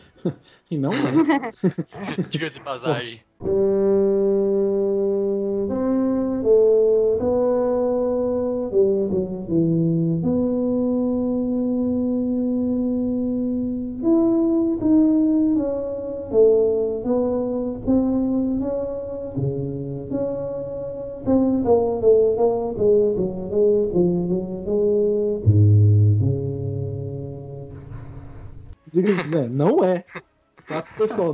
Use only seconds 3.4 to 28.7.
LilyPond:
\new Staff \with { instrumentName = "tuba" } { \time 4/4 \tempo 4 = 79 g2. c'4 | a4 b2 g8 fis8 | e4 b2.~ | b2 e'4 dis'4 |
cis'4 a4 b4 c'4 | cis'4 cis4 cis'4. c'8 | ais8 a8 ais8 gis8 fis8 gis8 f8 fis8 | gis4 gis,4 cis2 | }